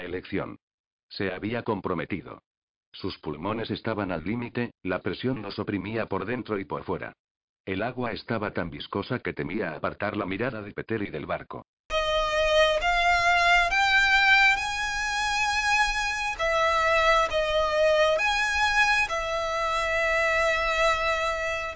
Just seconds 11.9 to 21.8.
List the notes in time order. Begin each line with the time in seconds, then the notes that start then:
11.90 D#5
12.81 F5
13.70 G5
14.56 G#5
16.39 E5
17.30 D#5
18.18 G#5
19.08 E5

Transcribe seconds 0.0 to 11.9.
elección. Se había comprometido. Sus pulmones estaban al límite, la presión los oprimía por dentro y por fuera. El agua estaba tan viscosa que temía apartar la mirada de Peter y del barco.